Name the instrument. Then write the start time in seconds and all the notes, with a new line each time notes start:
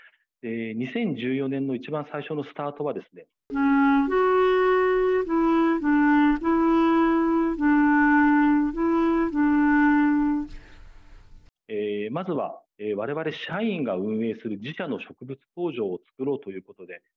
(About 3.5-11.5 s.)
clarinet
3.50 C#4
4.07 F#4
5.25 E4
5.79 D4
6.40 E4
7.56 D4
8.73 E4
9.30 D4